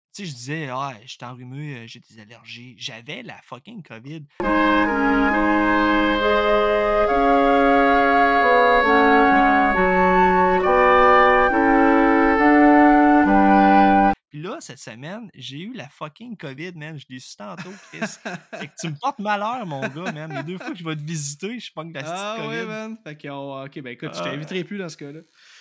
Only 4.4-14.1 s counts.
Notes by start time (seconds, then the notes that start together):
4.40 G#3 D#4 C5 G#5
4.86 C#4 A#4
5.30 D#4 C5
6.20 G#4 D#5
7.07 C#4 C#5 F5
8.41 B3
8.82 A3 C#4 F#5
9.31 G#3
9.73 F#3 F#4 A5
10.62 B3 D5 G5
11.49 C#4 E4 A4
12.37 D4 F#5
13.24 G3 B4 G5